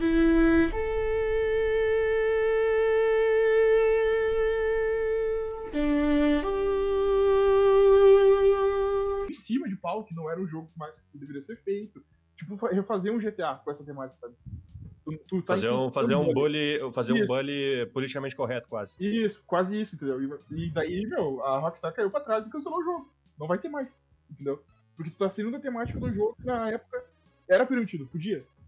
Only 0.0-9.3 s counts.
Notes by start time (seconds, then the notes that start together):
0.00 E4
0.72 A4
5.72 D4
6.43 G4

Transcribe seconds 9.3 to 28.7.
em cima de pau, que não era o jogo mais que deveria ser feito. Tipo, refazer um GTA com essa temática, sabe? Tu, tu tá fazer um, fazer um bully, fazer isso. um bully politicamente correto, quase. Isso, quase isso, entendeu? E daí, meu, a Rockstar caiu pra trás e cancelou o jogo. Não vai ter mais, entendeu? Porque tu tá sendo a temática do jogo que na época era permitido, podia.